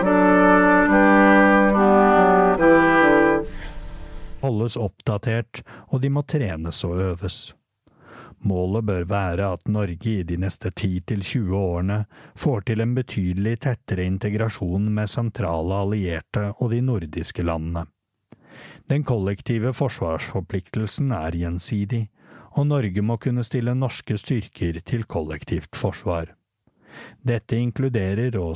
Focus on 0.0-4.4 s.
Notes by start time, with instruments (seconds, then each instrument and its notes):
0.00 bassoon F#3, clarinet D4, oboe A4, flute D5
0.87 bassoon G3, oboe G4, flute B4
1.72 clarinet B3, oboe D4, flute G4
2.15 bassoon F#3
2.56 bassoon E3, clarinet E4, oboe G4, flute B4
2.99 bassoon D3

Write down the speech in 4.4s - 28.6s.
holdes oppdatert, og de må trenes og øves. Målet bør være at Norge i de neste 10–20 årene får til en betydelig tettere integrasjon med sentrale allierte og de nordiske landene. Den kollektive forsvarsforpliktelsen er gjensidig, og Norge må kunne stille norske styrker til kollektivt forsvar. Dette inkluderer å